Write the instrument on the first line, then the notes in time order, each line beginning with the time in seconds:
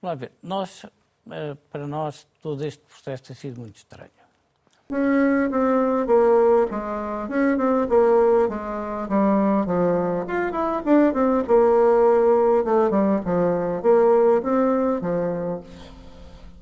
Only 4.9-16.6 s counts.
bassoon
4.90 C#4
5.50 C4
6.06 A#3
6.70 G#3
7.28 C#4
7.57 C4
7.89 A#3
8.49 G#3
9.09 G3
9.66 F3
10.27 F4
10.52 E4
10.85 D4
11.13 C4
11.47 A#3
12.64 A3
12.90 G3
13.25 F3
13.82 A#3
14.42 C4
15.01 F3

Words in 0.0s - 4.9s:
Vamos ver, nós, uh, para nós, todo este processo tem sido muito estranho.